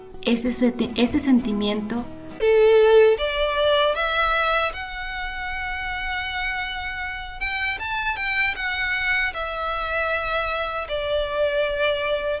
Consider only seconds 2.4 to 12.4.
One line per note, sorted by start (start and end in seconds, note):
2.40 3.17 A4
3.18 3.95 D5
3.95 4.71 E5
4.73 7.40 F#5
7.40 7.78 G5
7.79 8.16 A5
8.16 8.54 G5
8.56 9.33 F#5
9.33 10.87 E5
10.88 12.40 D5